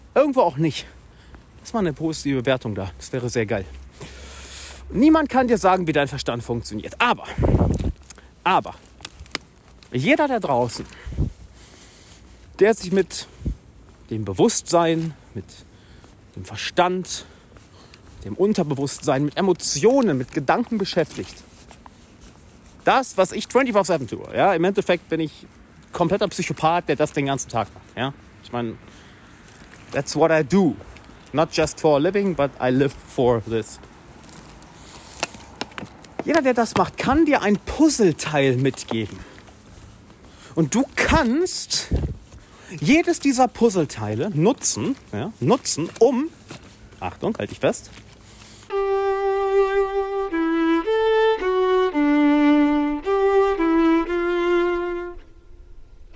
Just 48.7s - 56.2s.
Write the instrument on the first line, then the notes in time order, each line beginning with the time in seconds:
violin
48.70 G4
50.30 E4
50.84 A4
51.41 F#4
51.92 D4
53.04 G4
53.57 E4
54.07 F4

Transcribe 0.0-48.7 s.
irgendwo auch nicht. Lass mal eine positive Bewertung da. Das wäre sehr geil. Niemand kann dir sagen, wie dein Verstand funktioniert. Aber, aber, jeder da draußen, der sich mit dem Bewusstsein, mit dem Verstand, dem Unterbewusstsein, mit Emotionen, mit Gedanken beschäftigt. Das, was ich 24-7 tue. Ja, Im Endeffekt bin ich kompletter Psychopath, der das den ganzen Tag macht. Ja? Ich meine, that's what I do. Not just for a living, but I live for this. Jeder, der das macht, kann dir ein Puzzleteil mitgeben. Und du kannst jedes dieser Puzzleteile nutzen, ja, nutzen, um, Achtung, halte ich fest,